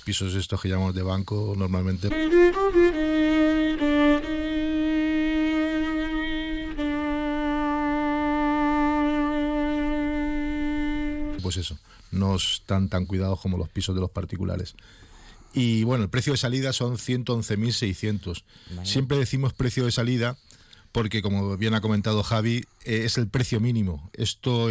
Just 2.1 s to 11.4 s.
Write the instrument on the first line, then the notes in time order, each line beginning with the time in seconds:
viola
2.10 D#4
2.30 F4
2.53 G4
2.73 F4
2.92 D#4
3.79 D4
4.22 D#4
6.76 D4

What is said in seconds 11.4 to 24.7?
pues eso, no están tan cuidados como los pisos de los particulares. Y bueno, el precio de salida son 111.600. Siempre decimos precio de salida porque como bien ha comentado Javi, eh, es el precio mínimo. Esto